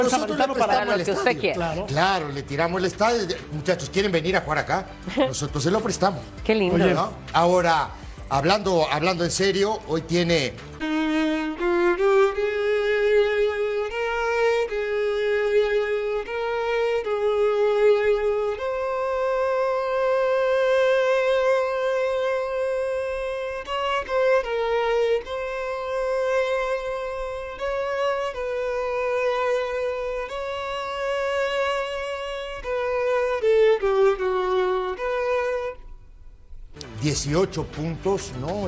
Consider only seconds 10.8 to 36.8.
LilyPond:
\new Staff \with { instrumentName = "violin" } { \time 4/4 \tempo 4 = 77 dis'4 f'8 g'8 gis'2 | ais'4 gis'2 ais'4 | gis'2 c''2~ | c''1~ |
c''8 cis''8 c''8 ais'4 c''4.~ | c''4. cis''4 b'4.~ | b'4 cis''2. | b'4 a'8 g'8 fis'4 b'4 | }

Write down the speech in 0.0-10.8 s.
Nosotros le para lo que usted quiere. Claro. claro. le tiramos el estadio. Muchachos, ¿quieren venir a jugar acá? Nosotros se lo prestamos. Qué lindo. ¿no? Ahora, hablando, hablando en serio, hoy tiene